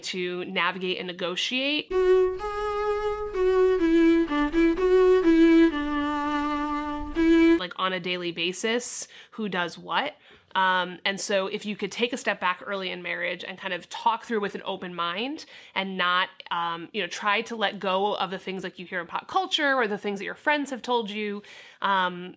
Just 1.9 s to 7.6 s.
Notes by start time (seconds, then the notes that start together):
1.90 F#4
2.39 G#4
3.34 F#4
3.79 E4
4.28 D4
4.52 E4
4.77 F#4
5.23 E4
5.70 D4
7.16 E4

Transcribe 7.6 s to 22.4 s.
like on a daily basis who does what um, and so if you could take a step back early in marriage and kind of talk through with an open mind and not um, you know try to let go of the things like you hear in pop culture or the things that your friends have told you um,